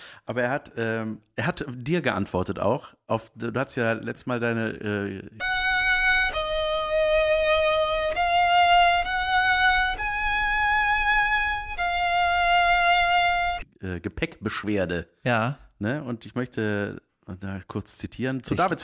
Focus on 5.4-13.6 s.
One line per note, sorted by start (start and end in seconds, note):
5.40 6.31 F#5
6.33 8.14 D#5
8.15 9.04 F5
9.04 9.95 F#5
9.97 11.76 G#5
11.76 13.58 F5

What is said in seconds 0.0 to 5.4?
aber er hat, ähm, er hat dir geantwortet auch. Auf, du hast ja letztes Mal deine